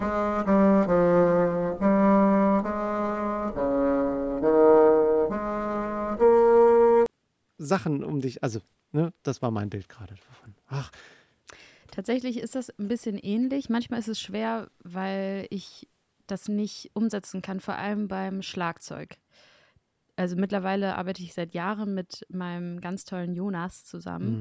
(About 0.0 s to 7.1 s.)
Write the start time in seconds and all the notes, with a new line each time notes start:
0.00 G#3
0.45 G3
0.86 F3
1.80 G3
2.62 G#3
3.55 C#3
4.41 D#3
5.29 G#3
6.18 A#3